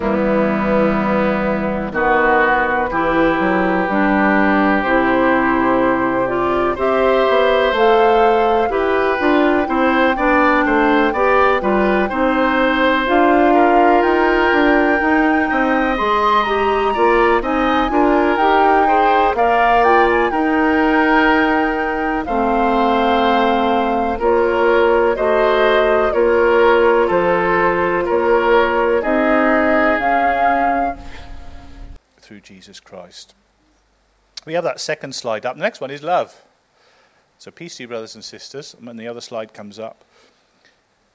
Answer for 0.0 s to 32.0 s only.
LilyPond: <<
  \new Staff \with { instrumentName = "flute" } { \time 4/4 \tempo 4 = 62 e'2 b'2~ | b'4 c''4. d''8 e''4 | f''4 g''2.~ | g''4. f''4 g''4.~ |
g''8 c'''8 ais''4 gis''4 g''4 | f''8 g''16 gis''16 g''2 f''4~ | f''4 cis''4 dis''4 cis''4 | c''4 cis''4 dis''4 f''4 | }
  \new Staff \with { instrumentName = "oboe" } { \time 4/4 b2 fis'4 g'4~ | g'2. c''4~ | c''4 b'4 c''8 d''8 c''8 d''8 | b'8 c''4. ais'2 |
dis''4. d''8 dis''8 ais'4 c''8 | d''4 ais'2 c''4~ | c''4 ais'4 c''4 ais'4 | a'4 ais'4 gis'2 | }
  \new Staff \with { instrumentName = "clarinet" } { \time 4/4 g2 b4 e'4 | d'4 e'4. f'8 g'4 | a'4 g'8 f'8 e'8 d'4 g'8 | f'8 dis'4 f'2 dis'8~ |
dis'8 gis'8 g'8 f'8 dis'8 f'8 g'8 gis'8 | ais'8 f'8 dis'2 c'4~ | c'4 f'4 fis'4 f'4~ | f'2 dis'4 cis'4 | }
  \new Staff \with { instrumentName = "bassoon" } { \time 4/4 e2 dis4 e8 fis8 | g4 c2 c'8 b8 | a4 e'8 d'8 c'8 b8 a8 b8 | g8 c'4 d'4 dis'8 d'8 dis'8 |
c'8 gis4 ais8 c'8 d'8 dis'4 | ais4 dis'2 a4~ | a4 ais4 a4 ais4 | f4 ais4 c'4 cis'4 | }
>>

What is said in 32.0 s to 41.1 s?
through Jesus Christ. We have that second slide up. The next one is love. So, peace to you, brothers and sisters. And when the other slide comes up,